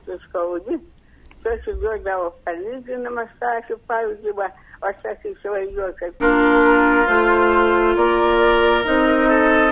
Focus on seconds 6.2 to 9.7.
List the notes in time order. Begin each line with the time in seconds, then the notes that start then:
6.20 A#3 D4 F4 A#4
7.07 A3 F4 C5
7.96 A#3 A#4 D5
8.84 C4 D#4 D#5
9.28 A4